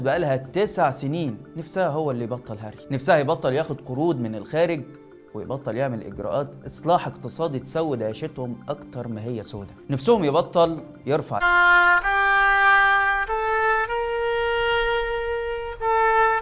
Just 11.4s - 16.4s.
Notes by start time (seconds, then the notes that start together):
11.40 F4
12.02 G4
13.28 A4
13.88 A#4
15.80 A4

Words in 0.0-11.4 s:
بقى لها تسع سنين نفسها هو اللي يبطل هري. نفسها يبطل ياخد قروض من الخارج ويبطل يعمل إجراءات إصلاح اقتصادي تسود عيشتهم أكتر ما هي سودة. نفسهم يبطل يرفع